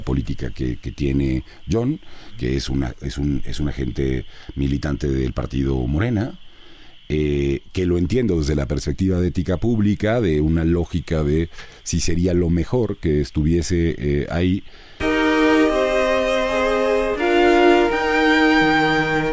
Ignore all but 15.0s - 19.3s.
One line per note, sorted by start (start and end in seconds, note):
15.00 15.69 D#4
15.00 16.43 G4
15.00 15.71 A#4
15.00 17.16 D#5
15.69 17.13 C4
15.69 17.17 C5
16.48 17.19 G#4
17.15 17.88 D4
17.15 17.89 F4
17.15 19.32 A#4
17.15 17.90 F5
17.89 19.32 D#4
17.89 18.61 D#4
17.89 19.32 G5
18.61 19.32 D#3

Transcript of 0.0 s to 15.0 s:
política que, tiene John, que es, una, es, un, es un agente militante del partido Morena. que lo entiendo desde la perspectiva de ética pública, de una lógica de si sería lo mejor que estuviese ahí.